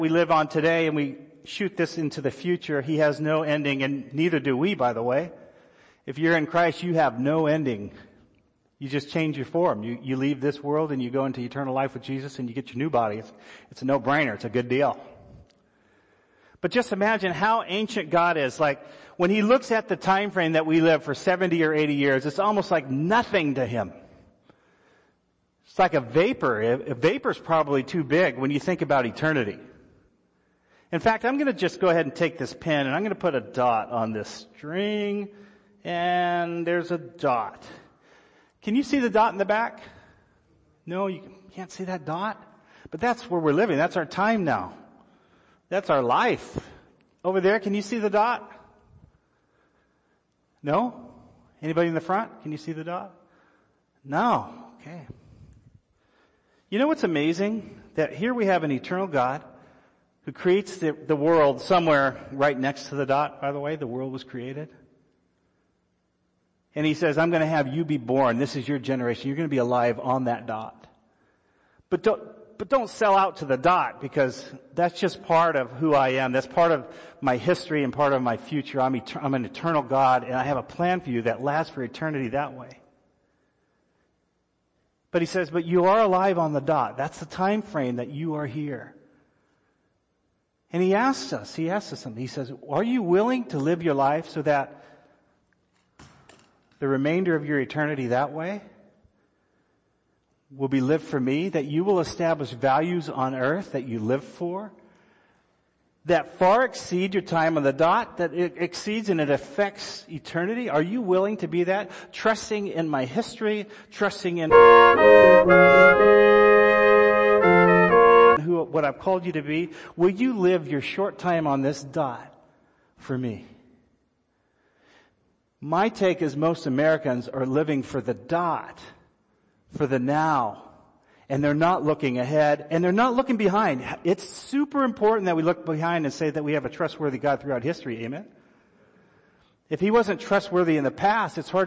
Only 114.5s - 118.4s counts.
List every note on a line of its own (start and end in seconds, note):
114.50 114.98 A#3
114.50 114.96 F4
114.50 114.97 A#4
114.50 114.96 C#5
114.96 115.20 G#3
114.96 115.45 D#4
114.96 115.44 C5
114.96 115.45 D#5
115.20 115.43 F#3
115.43 115.68 F3
115.43 117.40 G#4
115.43 115.92 C#5
115.43 115.97 F5
115.72 115.97 F#3
115.92 117.42 G#3
115.92 117.85 C5
115.98 117.42 D#5
117.40 117.88 F3
117.40 117.88 A4
117.40 117.66 F5
117.66 117.90 D#5
117.88 118.37 A#3
117.88 118.37 F4
117.88 118.37 A#4
117.88 118.37 C#5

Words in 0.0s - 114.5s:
we live on today and we shoot this into the future, He has no ending and neither do we, by the way. If you're in Christ, you have no ending. You just change your form. You, you leave this world and you go into eternal life with Jesus and you get your new body. It's, it's a no-brainer. It's a good deal. But just imagine how ancient God is. Like, when He looks at the time frame that we live for 70 or 80 years, it's almost like nothing to Him. It's like a vapor. A vapor's probably too big when you think about eternity. In fact, I'm gonna just go ahead and take this pen and I'm gonna put a dot on this string, and there's a dot. Can you see the dot in the back? No, you can't see that dot? But that's where we're living. That's our time now. That's our life. Over there, can you see the dot? No? Anybody in the front? Can you see the dot? No. Okay. You know what's amazing? That here we have an eternal God who creates the, the world somewhere right next to the dot, by the way, the world was created. And he says, I'm going to have you be born. This is your generation. You're going to be alive on that dot. But don't, but don't sell out to the dot because that's just part of who I am. That's part of my history and part of my future. I'm, I'm an eternal God and I have a plan for you that lasts for eternity that way. But he says, but you are alive on the dot. That's the time frame that you are here. And he asks us, he asks us something. He says, are you willing to live your life so that the remainder of your eternity that way? Will be lived for me, that you will establish values on earth that you live for, that far exceed your time on the dot, that it exceeds and it affects eternity? Are you willing to be that? Trusting in my history, trusting in